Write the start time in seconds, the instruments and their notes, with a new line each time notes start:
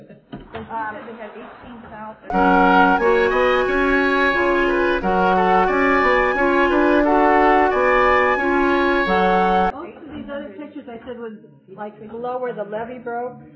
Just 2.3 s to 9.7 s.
2.30 bassoon F#3, clarinet C#4, oboe A#4, flute F#5
2.96 bassoon A#3, clarinet F#4, oboe C#5, flute G#5
3.30 bassoon B3, oboe D#5
3.67 bassoon C#4, oboe C#5
4.32 bassoon C#3, clarinet F4
4.67 oboe B4
5.01 bassoon F#3, clarinet F#4, oboe A#4, flute F#5
5.36 oboe A4
5.67 bassoon C#4, oboe D5, flute G#5
6.02 bassoon B3
6.34 bassoon C#4, clarinet F4, oboe C#5
6.69 bassoon D4, oboe B4
7.04 clarinet F#4, oboe A4, flute F#5
7.70 bassoon B3, oboe D5, flute G#5
8.36 bassoon C#4, clarinet F4, oboe C#5
9.05 bassoon F#3, clarinet A4, flute F#5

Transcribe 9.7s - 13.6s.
Most of these other pictures I said was like below where the levee broke.